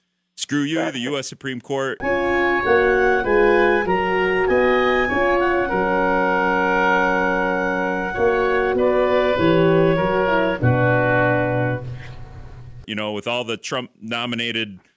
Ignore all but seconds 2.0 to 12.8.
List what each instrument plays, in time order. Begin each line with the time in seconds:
2.00 tuba C#4, horn F4, oboe C#5, clarinet G#5
2.63 tuba A#3, horn F#4, clarinet F#5
3.21 tuba G#3, horn F4, oboe B4, clarinet G#5
3.85 tuba F#3, horn F#4, oboe A#4, clarinet A#5
4.46 tuba B3, oboe D#5, clarinet G#5
5.08 tuba C#4, horn F4, oboe C#5
5.39 clarinet F#5
5.68 tuba F#3, horn C#4, oboe A#4
8.13 tuba A#3, horn F#4, oboe C#5
8.74 tuba B3, oboe B4, clarinet D5
9.37 tuba E3, horn G4, clarinet C#5
9.96 tuba F#3, horn F#4, oboe A#4
10.26 horn E4
10.59 tuba B2, horn D4, oboe F#4, clarinet B4